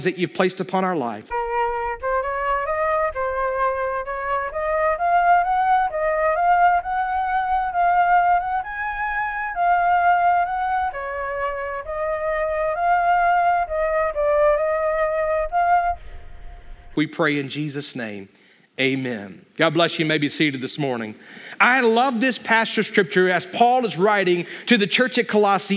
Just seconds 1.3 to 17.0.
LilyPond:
\new Staff \with { instrumentName = "flute" } { \time 4/4 \tempo 4 = 131 ais'4. c''8 cis''4 dis''4 | c''2 cis''4 dis''4 | f''4 fis''4 dis''4 f''4 | fis''2 f''4. fis''8 |
gis''2 f''2 | fis''4 cis''2 dis''4~ | dis''4 f''2 dis''4 | d''4 dis''2 f''4 | }